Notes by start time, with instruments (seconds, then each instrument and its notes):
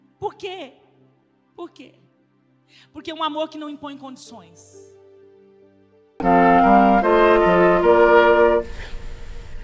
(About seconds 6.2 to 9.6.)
6.20 bassoon F3, clarinet C4, oboe A4, flute F5
6.62 bassoon G3, oboe A#4
7.01 bassoon A3, clarinet F4, oboe C5, flute D#5
7.39 bassoon F3, oboe A4
7.82 bassoon A#3, oboe A#4, flute D5